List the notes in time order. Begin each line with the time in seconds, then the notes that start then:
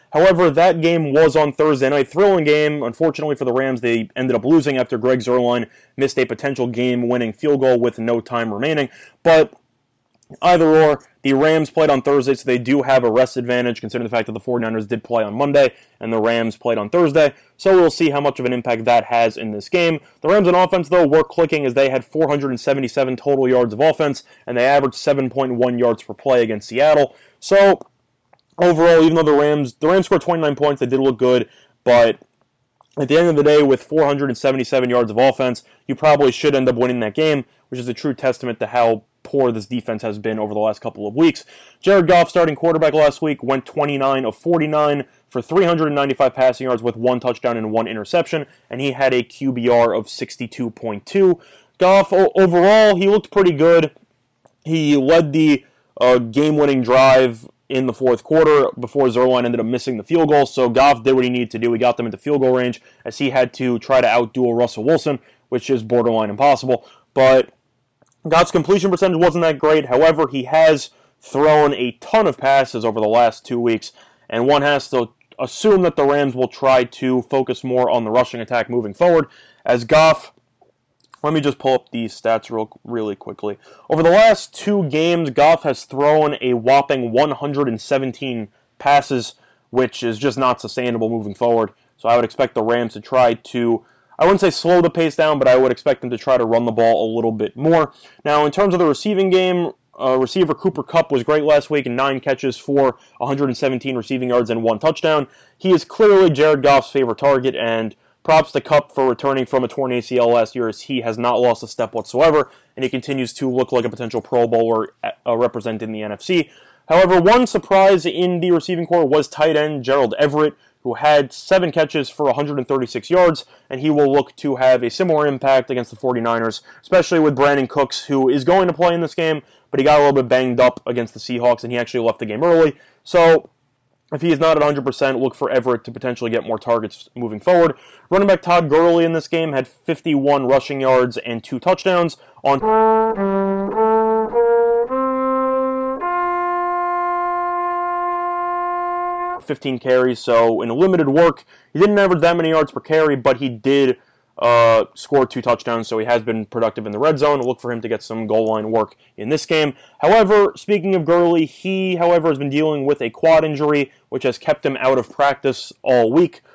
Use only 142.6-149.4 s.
142.61 A3
143.15 G3
143.72 A3
144.32 A#3
144.87 C4
146.00 F4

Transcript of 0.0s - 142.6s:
However, that game was on Thursday night, thrilling game. Unfortunately for the Rams, they ended up losing after Greg Zuerlein missed a potential game-winning field goal with no time remaining. But Either or, the Rams played on Thursday, so they do have a rest advantage considering the fact that the 49ers did play on Monday and the Rams played on Thursday. So we'll see how much of an impact that has in this game. The Rams on offense, though, were clicking as they had 477 total yards of offense and they averaged 7.1 yards per play against Seattle. So overall, even though the Rams the Rams scored 29 points, they did look good, but at the end of the day, with 477 yards of offense, you probably should end up winning that game, which is a true testament to how poor this defense has been over the last couple of weeks. Jared Goff, starting quarterback last week, went 29 of 49 for 395 passing yards with one touchdown and one interception, and he had a QBR of 62.2. Goff, overall, he looked pretty good. He led the uh, game winning drive in the fourth quarter before Zuerlein ended up missing the field goal. So Goff did what he needed to do. He got them into field goal range as he had to try to outduel Russell Wilson, which is borderline impossible. But Goff's completion percentage wasn't that great. However, he has thrown a ton of passes over the last two weeks, and one has to assume that the Rams will try to focus more on the rushing attack moving forward. As Goff let me just pull up these stats real really quickly. Over the last two games, Goff has thrown a whopping 117 passes, which is just not sustainable moving forward. So I would expect the Rams to try to I wouldn't say slow the pace down, but I would expect them to try to run the ball a little bit more. Now, in terms of the receiving game, uh, receiver Cooper Kupp was great last week in nine catches for 117 receiving yards and one touchdown. He is clearly Jared Goff's favorite target, and Props to Kupp for returning from a torn ACL last year as he has not lost a step whatsoever, and he continues to look like a potential Pro Bowler uh, representing the NFC. However, one surprise in the receiving corps was tight end Gerald Everett, who had seven catches for 136 yards, and he will look to have a similar impact against the 49ers, especially with Brandin Cooks, who is going to play in this game, but he got a little bit banged up against the Seahawks, and he actually left the game early. So if he is not at 100%, look for Everett to potentially get more targets moving forward. Running back Todd Gurley in this game had 51 rushing yards and two touchdowns on